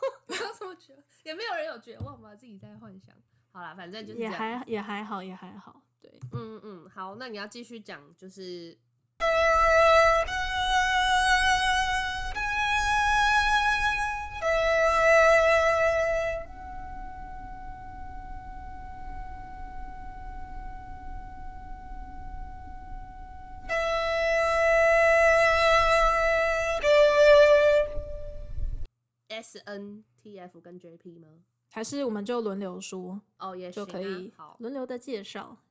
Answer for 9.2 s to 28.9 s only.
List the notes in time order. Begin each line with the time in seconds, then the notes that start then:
9.20 E5
10.27 F#5
12.34 G#5
14.41 E5
16.45 F#5
23.69 E5
26.82 D5